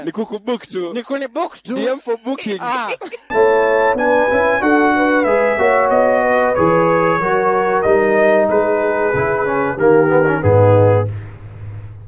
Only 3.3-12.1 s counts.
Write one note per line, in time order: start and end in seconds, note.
3.30 3.94 A3
3.30 3.97 E4
3.30 3.96 C#5
3.30 3.95 A5
3.94 4.26 B3
3.94 4.29 D4
3.94 4.61 B4
3.94 4.62 G#5
4.29 4.61 C#4
4.29 4.60 E4
4.60 5.25 D4
4.60 5.25 F#4
4.60 4.95 A4
4.60 5.24 F#5
4.95 5.58 B4
5.24 5.57 G#3
5.24 5.58 G#4
5.24 5.88 E5
5.58 5.90 A#3
5.58 6.55 F#4
5.58 6.21 C#5
5.90 6.54 B3
5.90 6.54 D#5
6.21 7.18 B4
6.54 7.19 E3
6.54 7.20 G#4
6.54 7.81 C#5
7.19 7.83 F#3
7.19 7.84 F#4
7.19 8.48 A#4
7.81 8.48 G3
7.81 9.13 D#4
7.81 8.46 D#5
8.49 9.14 G#3
8.49 9.75 G#4
8.49 9.79 B4
9.14 9.77 C#3
9.14 9.45 E4
9.45 9.77 C#4
9.75 10.41 D#3
9.75 10.07 A#3
9.75 10.40 G4
9.75 10.43 A#4
10.07 10.23 B3
10.27 10.41 C#4
10.41 11.07 G#2
10.41 11.05 B3
10.41 11.07 D#4
10.41 11.07 G#4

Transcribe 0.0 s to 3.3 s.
ni kukubook tu. Ni kunibook tu. Dm for booking Ah,